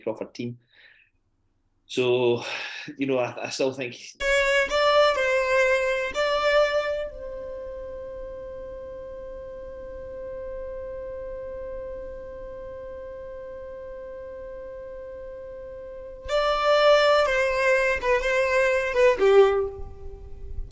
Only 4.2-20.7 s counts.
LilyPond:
\new Staff \with { instrumentName = "violin" } { \time 4/4 \tempo 4 = 124 cis''4 d''4 c''2 | d''2 c''2~ | c''1~ | c''1~ |
c''1~ | c''1~ | c''4 d''2 c''4~ | c''8 b'8 c''4. b'8 g'4 | }